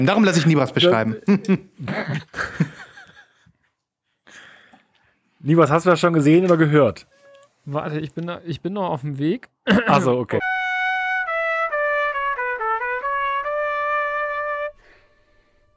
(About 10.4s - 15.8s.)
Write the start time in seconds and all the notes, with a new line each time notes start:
10.40 F#5
11.26 E5
11.70 D5
12.13 C#5
12.37 B4
12.59 A4
12.79 B4
13.01 C#5
13.44 D5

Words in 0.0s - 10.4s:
Darum lasse ich nie was beschreiben. Nibas, hast du das schon gesehen oder gehört? Warte, ich bin, da, ich bin noch auf dem Weg. Also okay.